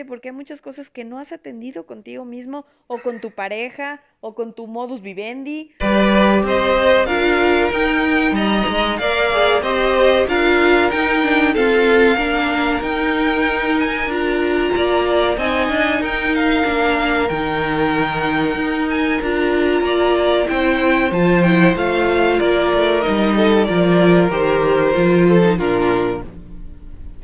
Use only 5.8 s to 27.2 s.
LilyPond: <<
  \new Staff \with { instrumentName = "violin" } { \time 4/4 \tempo 4 = 94 d''4 dis''4 f''4 g''4 | ais''4 f''4 dis''4 f''4 | g''4 f''2 g''4~ | g''8 gis''8 ais''2 gis''4 |
g''8 f''4. g''2~ | g''8 gis''8 ais''2 g''4 | a''8 g''8 f''4 d''4 dis''4 | d''4 c''2 ais'4 | }
  \new Staff \with { instrumentName = "violin" } { \time 4/4 b'4 c''4 ais'2 | dis''4 d''4 c''4 ais'4~ | ais'4 a'4 ais'2~ | ais'2 d''4 dis''4 |
ais'1~ | ais'2 d''4 c''4~ | c''2 ais'4. a'8 | ais'2~ ais'8 a'8 f'4 | }
  \new Staff \with { instrumentName = "viola" } { \time 4/4 g'2 f'4 dis'4~ | dis'4 ais'8 gis'8 g'4 f'4 | dis'8 d'8 c'4 d'4 dis'4~ | dis'4 f'2 dis'4~ |
dis'4 d'4 dis'2~ | dis'4 f'2 e'4 | f'8 e'8 f'2 dis'4 | f'4 g'4 f'8. dis'16 d'4 | }
  \new Staff \with { instrumentName = "cello" } { \time 4/4 g4 c'4 d'4 dis'4 | g8 gis8 ais4 c'4 d'4 | dis'4 f'4 ais4 dis'4~ | dis'4 d'4 ais4 c'8 d'8 |
dis'4 ais4 dis2 | dis'4 d'4 ais4 c'4 | f4 a4 ais8 a8 g4 | f4 dis4 f4 ais,4 | }
>>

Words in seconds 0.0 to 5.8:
porque hay muchas cosas que no has atendido contigo mismo o con tu pareja o con tu modus vivendi